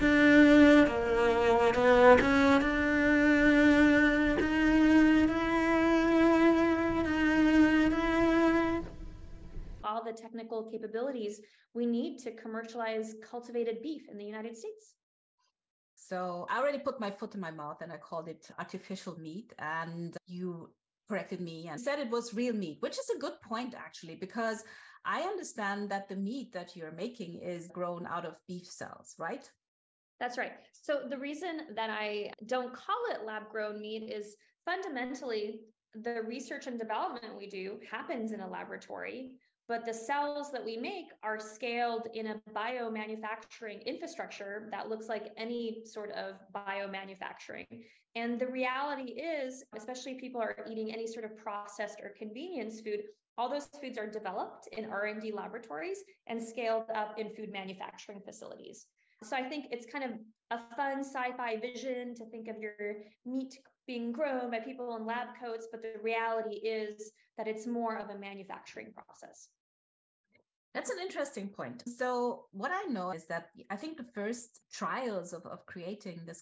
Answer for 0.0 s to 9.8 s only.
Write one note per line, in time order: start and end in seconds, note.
0.00 0.87 D4
0.87 1.74 A#3
1.74 2.18 B3
2.20 2.61 C#4
2.61 4.37 D4
4.40 5.28 D#4
5.28 7.04 E4
7.04 7.91 D#4
7.91 8.79 E4